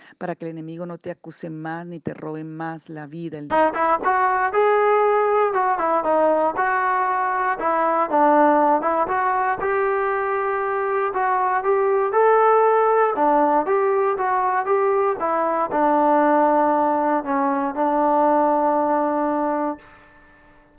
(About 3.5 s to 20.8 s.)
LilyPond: \new Staff \with { instrumentName = "trombone" } { \time 4/4 \tempo 4 = 118 dis'8 e'8 fis'4 gis'2 | fis'8 e'8 dis'4 fis'2 | e'4 d'4. e'8 fis'4 | g'2. fis'4 |
g'4 a'2 d'4 | g'4 fis'4 g'4 e'4 | d'2. cis'4 | d'1 | }